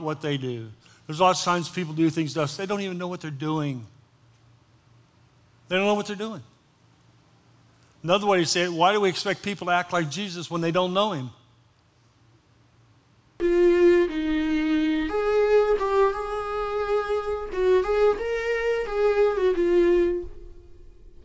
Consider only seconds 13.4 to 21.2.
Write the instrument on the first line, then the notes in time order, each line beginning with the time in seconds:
viola
13.40 F4
14.08 D#4
15.09 G#4
15.79 G4
16.13 G#4
17.52 F#4
17.83 G#4
18.19 A#4
18.86 G#4
19.37 F#4
19.55 F4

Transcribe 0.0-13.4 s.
what they do. There's lots of times people do things to us, they don't even know what they're doing. They don't know what they're doing. Another way to say it, why do we expect people to act like Jesus when they don't know him?